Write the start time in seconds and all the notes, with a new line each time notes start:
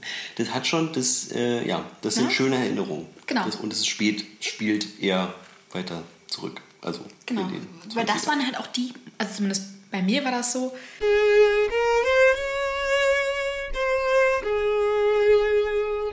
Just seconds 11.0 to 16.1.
11.00 G#4
11.69 A#4
12.04 C5
12.34 C#5
13.74 C5
14.43 G#4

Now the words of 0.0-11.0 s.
Das hat schon, das, äh, ja, das sind Ja. schöne Erinnerungen. Genau. Das, und es spielt, spielt eher weiter zurück. Also Genau. Weil das 20er. waren halt auch die, also zumindest bei mir war das so,